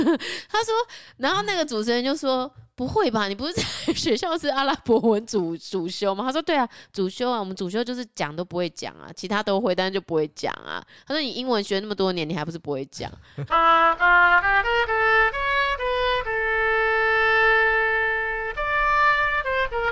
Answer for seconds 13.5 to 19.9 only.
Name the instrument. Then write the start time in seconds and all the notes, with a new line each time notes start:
oboe
13.50 E4
13.99 F4
14.41 G4
14.63 A#4
14.87 A4
15.32 C#5
15.78 B4
16.25 A4
18.56 D5
19.44 C5
19.71 A#4